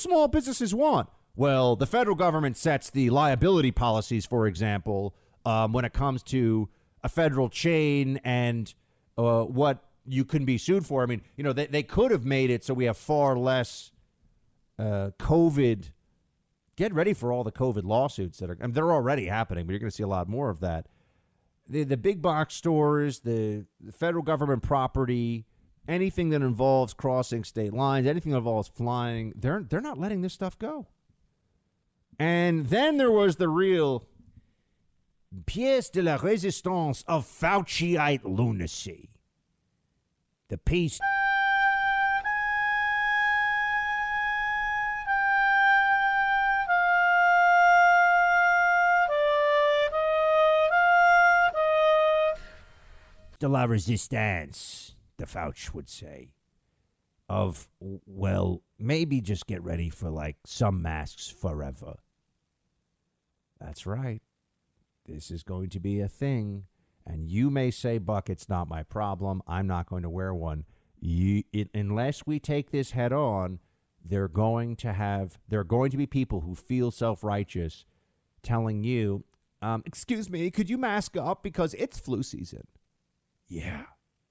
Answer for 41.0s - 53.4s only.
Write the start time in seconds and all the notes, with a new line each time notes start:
41.00 G5
42.23 G#5
45.05 G5
46.67 F5
49.08 D5
49.91 D#5
50.69 F5
51.53 D#5